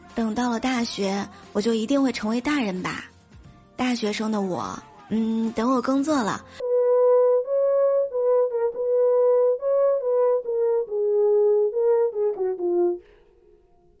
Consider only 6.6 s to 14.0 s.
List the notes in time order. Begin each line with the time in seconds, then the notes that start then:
6.60 B4
7.44 C#5
8.10 B4
8.51 A#4
8.74 B4
9.59 C#5
10.00 B4
10.44 A#4
10.87 G#4
11.72 A#4
12.12 G#4
12.36 F#4
12.58 F4